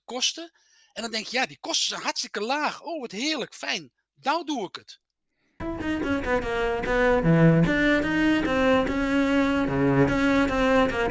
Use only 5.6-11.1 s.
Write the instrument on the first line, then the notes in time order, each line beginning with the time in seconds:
cello
5.60 E4
5.81 D#4
6.03 C#4
6.24 B3
6.42 A#3
6.86 B3
7.23 E3
7.66 D4
8.02 D#4
8.45 C4
8.87 C#4
9.68 C#3
10.08 C#4
10.48 C4
10.89 A#3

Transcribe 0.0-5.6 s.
kosten en dan denk je, ja, die kosten zijn hartstikke laag. Oh, wat heerlijk, fijn. Nou doe ik het.